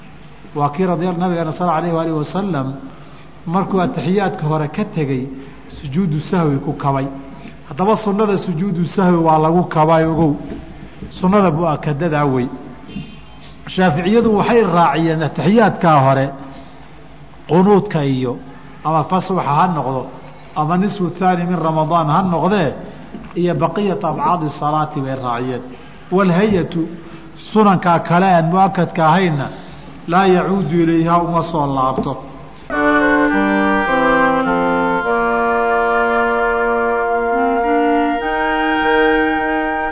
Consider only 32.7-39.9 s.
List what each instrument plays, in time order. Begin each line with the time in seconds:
32.70 bassoon D3, clarinet D4, oboe F#4, flute D5
33.00 flute C5
33.28 bassoon G3, oboe G4, flute A#4
33.86 bassoon E3, clarinet C4, flute C5
34.43 bassoon F3, oboe F4, flute A4
35.02 clarinet A#3, bassoon A#3, flute D5
37.07 flute F5
37.31 clarinet C4
37.62 clarinet D4, oboe A#4
38.18 clarinet D#4, bassoon D#4, flute G5
38.80 bassoon D#3
39.37 bassoon D#4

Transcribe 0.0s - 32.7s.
waa kii radi nabigeena sal alayh alih wasalam markuu atixiyaadka hore ka tegey sujuudu sahwi ku kabay haddaba sunada sujuudu sahwi waa lagu kabay ogow. Sunada muakadadaa wey shaaficiyadu waxay raaciyeen atixiyaadkaa hore qunuudka iyo ama faswaxa ha noqdo ama nisfu thaani min ramadaan ha noqdee iyo baqiyat abcaadi salaati bay raaciyeen. Walhay-atu sunankaa kale aan muakadka ahayna laa yacuudu ilayhaa uma soo laabto